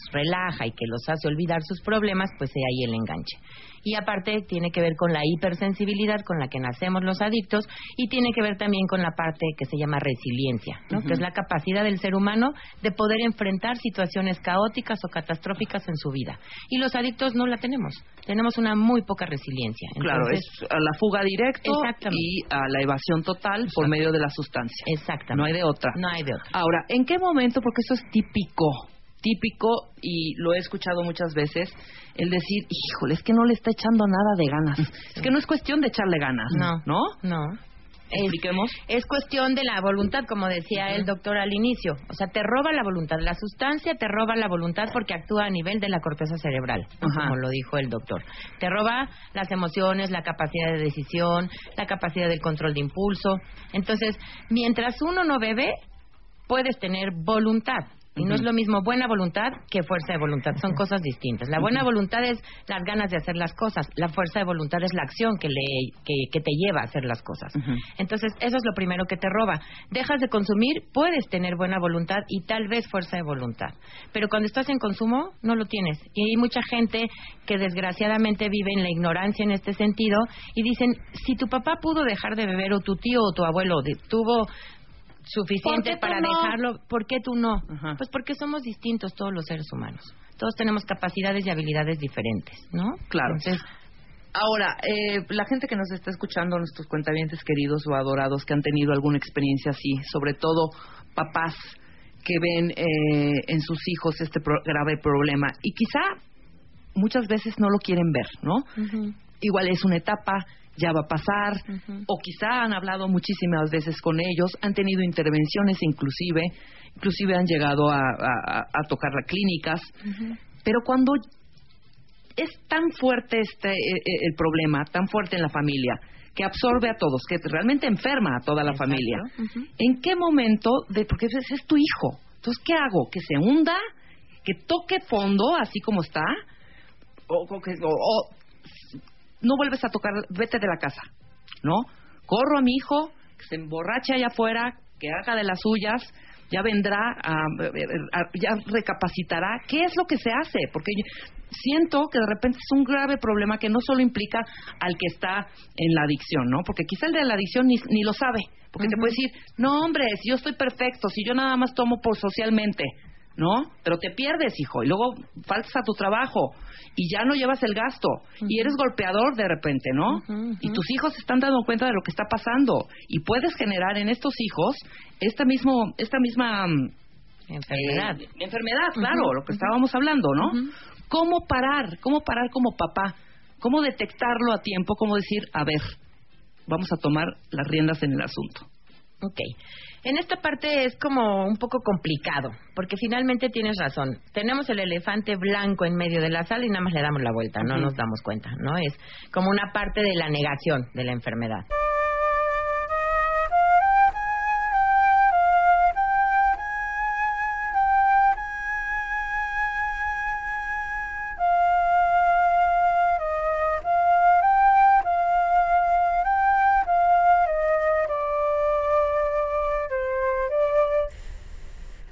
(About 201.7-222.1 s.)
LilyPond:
\new Staff \with { instrumentName = "flute" } { \time 4/4 \tempo 4 = 99 d''2 dis''4 f''8 g''8 | gis''4 g''4 f''4 g''4 | gis''2 g''4 gis''4~ | gis''1 |
f''2. dis''4 | f''4 g''4 f''2 | g''4 f''4 dis''4 d''4~ | d''2 c''4 d''4 | }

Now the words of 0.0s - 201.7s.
relaja y que los hace olvidar sus problemas, pues ahí el enganche. Y aparte tiene que ver con la hipersensibilidad con la que nacemos los adictos y tiene que ver también con la parte que se llama resiliencia, ¿no? que es la capacidad del ser humano de poder enfrentar situaciones caóticas o catastróficas en su vida. Y los adictos no la tenemos, tenemos una muy poca resiliencia. claro, es a la fuga directa y a la evasión total por medio de la sustancia. Exactamente. No hay de otra. No hay de Ahora, ¿en qué momento? Porque eso es típico, típico y lo he escuchado muchas veces, el decir, híjole, es que no le está echando nada de ganas. Es que no es cuestión de echarle ganas. No. ¿No? No. Expliquemos. Es, cuestión de la voluntad, como decía el doctor al inicio. O sea, te roba la voluntad. La sustancia te roba la voluntad porque actúa a nivel de la corteza cerebral, como lo dijo el doctor. Te roba las emociones, la capacidad de decisión, la capacidad del control de impulso. Entonces, mientras uno no bebe, puedes tener voluntad. Y no es lo mismo buena voluntad que fuerza de voluntad. Son cosas distintas. La buena voluntad es las ganas de hacer las cosas. La fuerza de voluntad es la acción que, le, que, te lleva a hacer las cosas. Entonces, eso es lo primero que te roba. Dejas de consumir, puedes tener buena voluntad y tal vez fuerza de voluntad. Pero cuando estás en consumo, no lo tienes. Y hay mucha gente que desgraciadamente vive en la ignorancia en este sentido y dicen, si tu papá pudo dejar de beber o tu tío o tu abuelo tuvo suficiente para dejarlo, ¿por qué tú no? Pues porque somos distintos todos los seres humanos. Todos tenemos capacidades y habilidades diferentes, ¿no? Claro. Entonces, Ahora, eh, la gente que nos está escuchando, nuestros cuentavientes queridos o adorados que han tenido alguna experiencia así, sobre todo papás que ven eh, en sus hijos este grave problema y quizá muchas veces no lo quieren ver, ¿no? Igual es una etapa, ya va a pasar, o quizá han hablado muchísimas veces con ellos, han tenido intervenciones inclusive, inclusive han llegado a, tocar las clínicas, pero cuando es tan fuerte este e, e, el problema, tan fuerte en la familia, que absorbe a todos, que realmente enferma a toda la familia, ¿en qué momento, de, porque es, es tu hijo, entonces ¿qué hago? ¿Que se hunda? ¿Que toque fondo así como está? o, o, no vuelves a tocar, vete de la casa, ¿no? Corro a mi hijo, que se emborrache allá afuera, que haga de las suyas, ya vendrá, a, ya recapacitará qué es lo que se hace, porque siento que de repente es un grave problema que no solo implica al que está en la adicción, ¿no? Porque quizá el de la adicción ni, ni lo sabe, porque te puede decir, no hombre, si yo estoy perfecto, si yo nada más tomo por socialmente, ¿no? Pero te pierdes, hijo, y luego faltas a tu trabajo y ya no llevas el gasto y eres golpeador de repente, ¿no? Y tus hijos se están dando cuenta de lo que está pasando y puedes generar en estos hijos esta mismo esta misma mm, enfermedad. Eh, enfermedad, claro, lo que estábamos hablando, ¿no? ¿Cómo parar? ¿Cómo parar como papá? ¿Cómo detectarlo a tiempo? ¿Cómo decir, a ver, vamos a tomar las riendas en el asunto? Ok. En esta parte es como un poco complicado, porque finalmente tienes razón. Tenemos el elefante blanco en medio de la sala y nada más le damos la vuelta, no nos damos cuenta, ¿no? Es como una parte de la negación de la enfermedad.